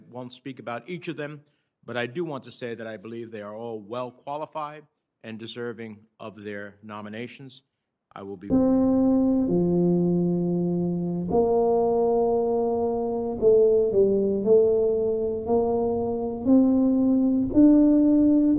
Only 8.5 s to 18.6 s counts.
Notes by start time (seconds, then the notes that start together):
8.50 C4
9.47 F3
11.31 A#3
13.40 A3
13.92 G3
14.44 A3
15.45 A#3
16.44 C4
17.53 D4